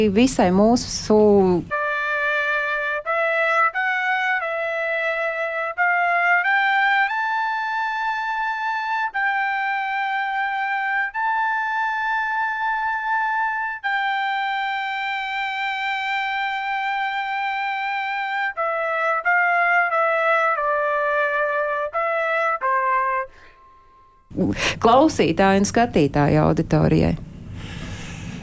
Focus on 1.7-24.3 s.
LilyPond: \new Staff \with { instrumentName = "trumpet" } { \time 4/4 \tempo 4 = 89 d''2 e''4 fis''4 | e''2 f''4 g''4 | a''2. g''4~ | g''2 a''2~ |
a''2 g''2~ | g''1~ | g''4 e''4 f''4 e''4 | d''2 e''4 c''4 | }